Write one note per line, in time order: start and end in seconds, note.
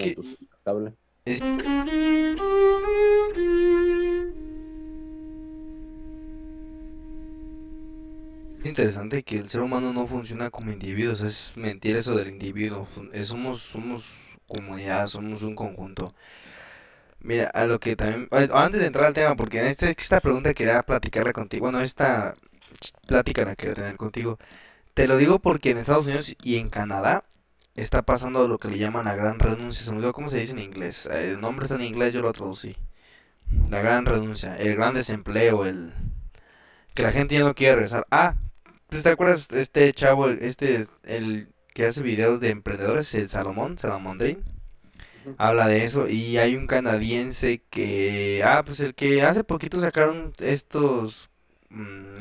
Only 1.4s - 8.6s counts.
1.40 1.60 C4
1.65 1.86 C#4
1.86 2.34 D#4
2.37 2.83 G4
2.83 3.31 G#4
3.35 4.30 F4
4.30 8.64 D#4